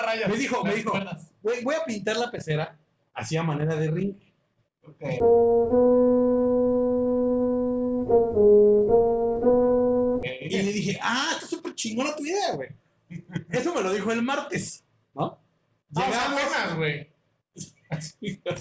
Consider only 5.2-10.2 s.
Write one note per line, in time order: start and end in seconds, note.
5.20 5.69 A#3
5.69 8.06 B3
8.09 8.34 A#3
8.34 8.86 G#3
8.88 9.41 A#3
9.42 10.20 B3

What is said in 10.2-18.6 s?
Y le dije, ah, está súper chingona tu idea, güey. Eso me lo dijo el martes, ¿no? Ah, Llegamos. güey.